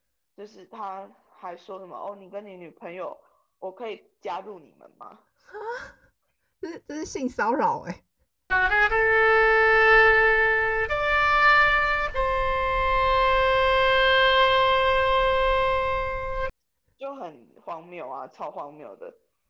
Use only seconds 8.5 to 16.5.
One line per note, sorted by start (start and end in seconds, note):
8.50 8.69 F#4
8.69 8.89 G#4
8.89 10.89 A4
10.89 12.09 D5
12.14 16.50 C5